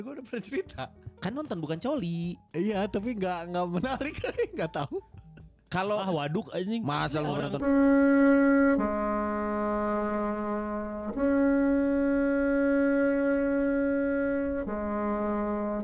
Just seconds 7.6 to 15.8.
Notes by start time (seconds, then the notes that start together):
7.60 C#4
8.77 G#3
11.15 C#4
14.65 G#3